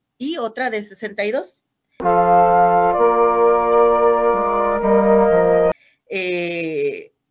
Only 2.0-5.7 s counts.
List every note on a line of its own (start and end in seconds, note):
2.00 2.96 F3
2.00 4.79 F4
2.00 2.95 A4
2.00 2.93 F5
2.93 4.33 A#3
2.93 5.72 A#4
2.93 4.80 D5
4.33 4.80 G#3
4.79 5.28 G3
4.79 5.72 A#3
4.79 5.72 D#5
5.30 5.72 F3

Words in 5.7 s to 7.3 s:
eh,